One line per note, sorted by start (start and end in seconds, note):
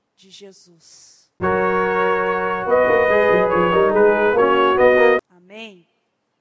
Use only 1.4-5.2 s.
1.40 2.65 F#3
1.40 3.09 F#4
1.40 2.66 A#4
1.40 2.68 C#5
2.65 2.87 B3
2.65 3.72 B4
2.65 3.49 D#5
2.87 3.08 A#3
3.08 3.29 G#3
3.08 3.71 G#4
3.31 3.52 F#3
3.49 3.73 F3
3.49 3.91 C#5
3.71 3.94 G3
3.71 4.35 D#4
3.71 3.90 A#4
3.90 4.32 G#3
3.90 4.32 G#4
3.90 4.37 B4
4.32 4.75 A#3
4.32 4.75 C#4
4.32 5.19 F#4
4.32 4.77 C#5
4.75 4.96 B3
4.75 5.19 B3
4.75 5.19 D#5
4.97 5.18 A#3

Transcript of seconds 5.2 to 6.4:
Amém.